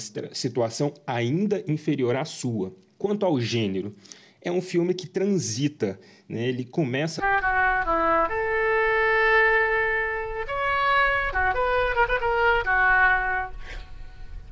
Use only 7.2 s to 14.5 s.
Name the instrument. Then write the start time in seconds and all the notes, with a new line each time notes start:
oboe
7.20 G4
7.41 F#4
7.85 E4
8.28 A4
10.47 C#5
11.33 F#4
11.54 B4
11.95 A#4
12.08 B4
12.20 A#4
12.64 F#4